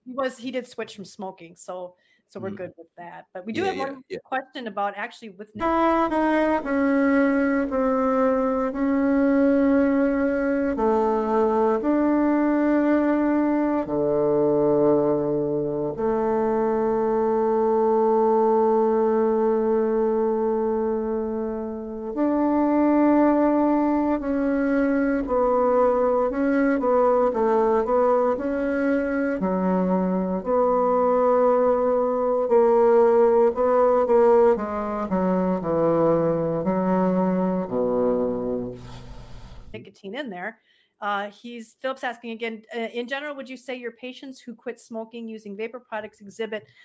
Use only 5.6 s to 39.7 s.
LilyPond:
\new Staff \with { instrumentName = "bassoon" } { \time 4/4 \tempo 4 = 58 e'8 dis'8 cis'4 c'4 cis'4~ | cis'4 a4 d'2 | d2 a2~ | a1 |
d'2 cis'4 b4 | cis'8 b8 a8 b8 cis'4 fis4 | b2 ais4 b8 ais8 | gis8 fis8 e4 fis4 b,4 | }